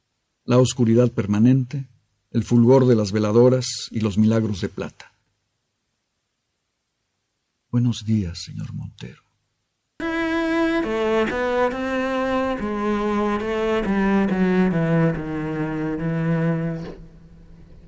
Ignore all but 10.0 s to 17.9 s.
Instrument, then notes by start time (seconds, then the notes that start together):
cello
10.00 E4
10.83 A3
11.30 B3
11.71 C4
12.59 G#3
13.40 A3
13.85 G3
14.30 F#3
14.71 E3
15.15 D#3
15.98 E3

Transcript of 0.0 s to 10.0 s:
La oscuridad permanente, el fulgor de las veladoras y los milagros de plata. Buenos días, señor Montero.